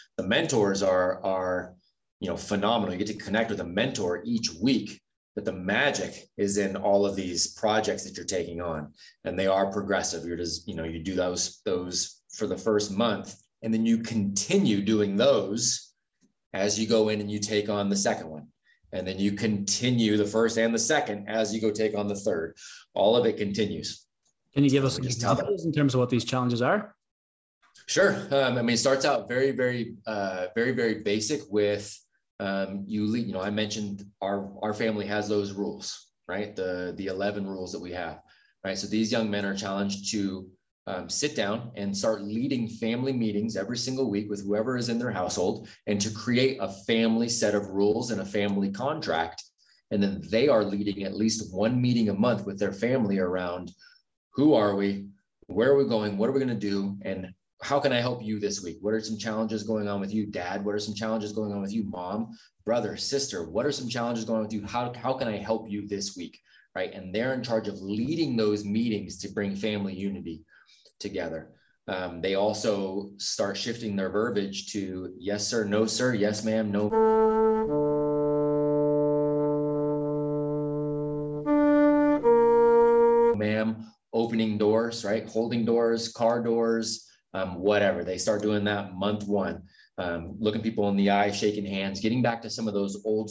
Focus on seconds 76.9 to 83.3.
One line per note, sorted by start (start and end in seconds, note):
76.90 77.66 A3
77.66 81.44 D3
81.44 82.20 D4
82.22 83.34 A#3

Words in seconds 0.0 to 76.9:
The mentors are are you know phenomenal. You get to connect with a mentor each week but the magic is in all of these projects that you're taking on and they are progressive you're just you know you do those those for the first month and then you continue doing those as you go in and you take on the second one and then you continue the first and the second as you go take on the third all of it continues can you give us some examples in terms of what these challenges are sure um, i mean it starts out very very uh, very very basic with um, you lead, you know, I mentioned our, our family has those rules, right? The, the 11 rules that we have, right? So these young men are challenged to um, sit down and start leading family meetings every single week with whoever is in their household and to create a family set of rules and a family contract. And then they are leading at least one meeting a month with their family around who are we, where are we going, what are we going to do, and how can I help you this week? What are some challenges going on with you, dad? What are some challenges going on with you, mom, brother, sister? What are some challenges going on with you? How, how can I help you this week? Right. And they're in charge of leading those meetings to bring family unity together. Um, they also start shifting their verbiage to yes, sir, no, sir, yes, ma'am, no,